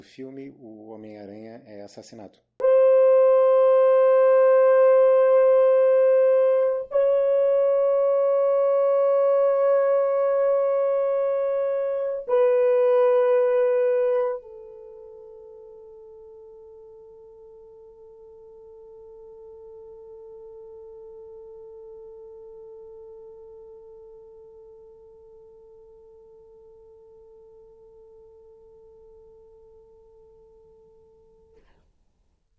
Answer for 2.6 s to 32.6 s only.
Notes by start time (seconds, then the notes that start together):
2.60 C5
6.91 C#5
12.27 B4
14.41 A4